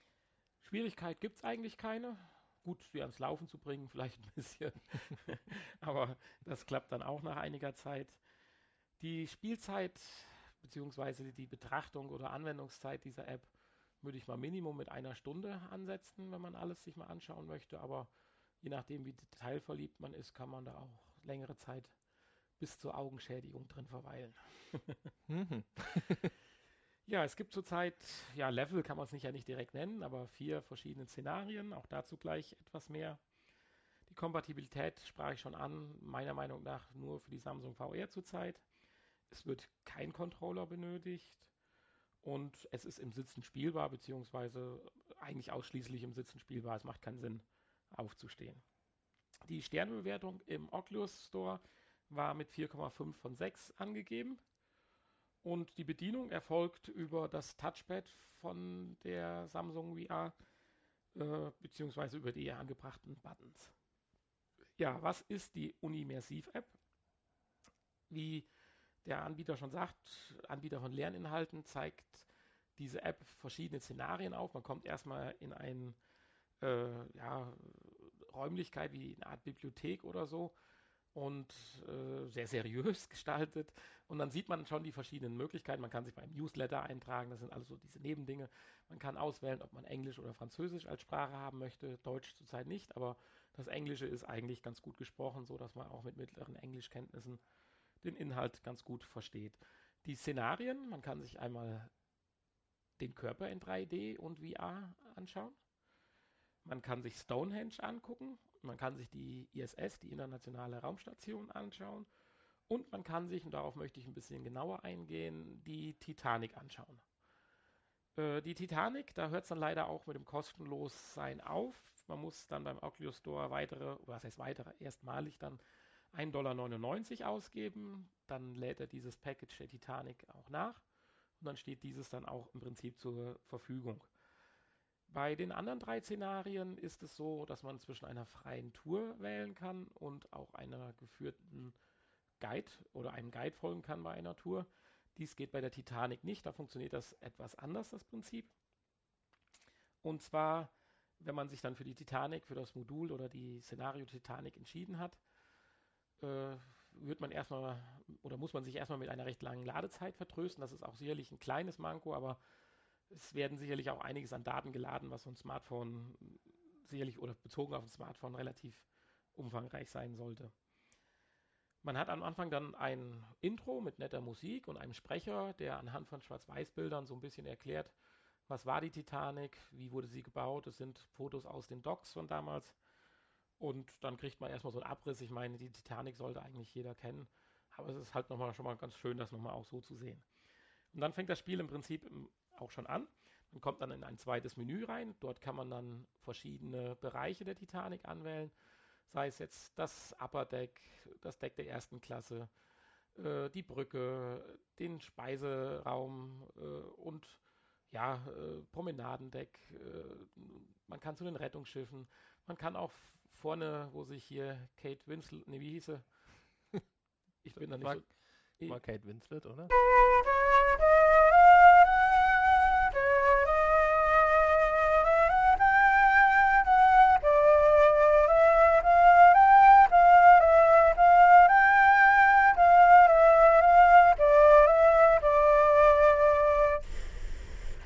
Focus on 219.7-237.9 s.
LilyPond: \new Staff \with { instrumentName = "flute" } { \time 4/4 \tempo 4 = 112 b'4 cis''4 dis''4 f''4 | fis''2 cis''4 dis''4~ | dis''2 e''8 fis''8 g''4~ | g''4 fis''4 d''2 |
e''4 f''4 g''4 f''4 | e''4 f''4 g''2 | f''4 e''4 f''4 d''4 | e''4 d''2. | }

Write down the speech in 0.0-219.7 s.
Schwierigkeit gibt es eigentlich keine. Gut, sie ans Laufen zu bringen, vielleicht ein bisschen. aber das klappt dann auch nach einiger Zeit. Die Spielzeit beziehungsweise die Betrachtung oder Anwendungszeit dieser App würde ich mal Minimum mit einer Stunde ansetzen, wenn man alles sich mal anschauen möchte. Aber je nachdem, wie detailverliebt man ist, kann man da auch längere Zeit bis zur Augenschädigung drin verweilen. Mhm. ja, es gibt zurzeit, ja, Level kann man es nicht ja nicht direkt nennen, aber vier verschiedene Szenarien, auch dazu gleich etwas mehr. Die Kompatibilität sprach ich schon an, meiner Meinung nach nur für die Samsung VR zurzeit. Es wird kein Controller benötigt und es ist im Sitzen spielbar, beziehungsweise eigentlich ausschließlich im Sitzen spielbar. Es macht keinen Sinn, aufzustehen. Die Sternebewertung im Oculus Store war mit 4,5 von 6 angegeben. Und die Bedienung erfolgt über das Touchpad von der Samsung VR, äh, beziehungsweise über die angebrachten Buttons. Ja, was ist die Unimersiv-App? Wie der Anbieter schon sagt, Anbieter von Lerninhalten zeigt diese App verschiedene Szenarien auf. Man kommt erstmal in ein äh, ja, Räumlichkeit wie eine Art Bibliothek oder so und äh, sehr seriös gestaltet. Und dann sieht man schon die verschiedenen Möglichkeiten. Man kann sich beim Newsletter eintragen, das sind alles so diese Nebendinge. Man kann auswählen, ob man Englisch oder Französisch als Sprache haben möchte. Deutsch zurzeit nicht, aber das Englische ist eigentlich ganz gut gesprochen, so dass man auch mit mittleren Englischkenntnissen den Inhalt ganz gut versteht. Die Szenarien, man kann sich einmal den Körper in 3D und VR anschauen. Man kann sich Stonehenge angucken, man kann sich die ISS, die Internationale Raumstation, anschauen und man kann sich, und darauf möchte ich ein bisschen genauer eingehen, die Titanic anschauen. Äh, die Titanic, da hört es dann leider auch mit dem Kostenlossein auf. Man muss dann beim Oculus Store weitere, was heißt weitere, erstmalig dann 1,99 Dollar ausgeben. Dann lädt er dieses Package der Titanic auch nach. Und dann steht dieses dann auch im Prinzip zur Verfügung. Bei den anderen drei Szenarien ist es so, dass man zwischen einer freien Tour wählen kann und auch einer geführten Guide oder einem Guide folgen kann bei einer Tour. Dies geht bei der Titanic nicht, da funktioniert das etwas anders, das Prinzip. Und zwar, wenn man sich dann für die Titanic, für das Modul oder die Szenario Titanic entschieden hat, äh, wird man erstmal oder muss man sich erstmal mit einer recht langen Ladezeit vertrösten. Das ist auch sicherlich ein kleines Manko, aber es werden sicherlich auch einiges an Daten geladen, was so ein Smartphone sicherlich oder bezogen auf ein Smartphone relativ umfangreich sein sollte. Man hat am Anfang dann ein Intro mit netter Musik und einem Sprecher, der anhand von Schwarz-Weiß-Bildern so ein bisschen erklärt, was war die Titanic, wie wurde sie gebaut. Es sind Fotos aus den Docks von damals. Und dann kriegt man erstmal so einen Abriss. Ich meine, die Titanic sollte eigentlich jeder kennen. Aber es ist halt nochmal schon mal ganz schön, das nochmal auch so zu sehen. Und dann fängt das Spiel im Prinzip im auch schon an. Man kommt dann in ein zweites Menü rein. Dort kann man dann verschiedene Bereiche der Titanic anwählen. Sei es jetzt das Upper Deck, das Deck der ersten Klasse, äh, die Brücke, den Speiseraum äh, und ja, äh, Promenadendeck. Äh, man kann zu den Rettungsschiffen. Man kann auch vorne, wo sich hier Kate Winslet, nee, wie hieß sie? Ich bin da nicht so war Kate Winslet, oder?